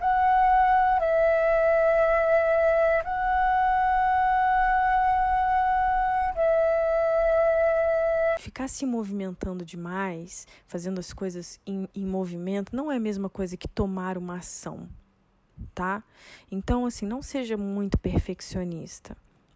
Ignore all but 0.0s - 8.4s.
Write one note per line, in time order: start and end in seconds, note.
0.00 0.99 F#5
0.99 3.02 E5
3.04 6.34 F#5
6.35 8.37 E5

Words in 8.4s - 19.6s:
Ficar se movimentando demais, fazendo as coisas em, em movimento, não é a mesma coisa que tomar uma ação, tá? Então, assim, não seja muito perfeccionista.